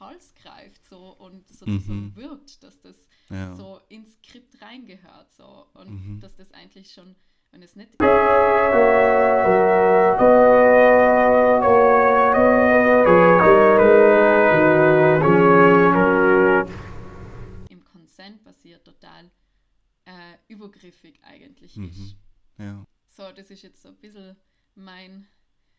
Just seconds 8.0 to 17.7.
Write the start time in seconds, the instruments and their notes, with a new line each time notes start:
8.00 tuba C#4, trombone G#4, horn C#5, trumpet E5
8.71 tuba A#3, trombone F#4
9.44 tuba F#3, horn A#4
10.18 tuba B3, horn B4, trumpet D#5
11.61 tuba A#3, horn C#5, trumpet C#5
12.33 tuba B3, trumpet D#5
12.70 horn B4
13.05 tuba F3, trombone G#4, trumpet C#5
13.39 tuba G3, trombone D#4, horn A#4
13.78 tuba G#3, trumpet B4
14.12 horn G#4
14.50 tuba D#3, horn F#4
15.21 tuba F3, trombone C#4, horn G#4, trumpet C#5
15.93 tuba F#3, horn F#4, trumpet A#4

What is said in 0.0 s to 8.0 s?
Hals greift so und so, mhm. so wirkt, dass das ja. so ins Skript reingehört so und mhm. dass das eigentlich schon, wenn es nicht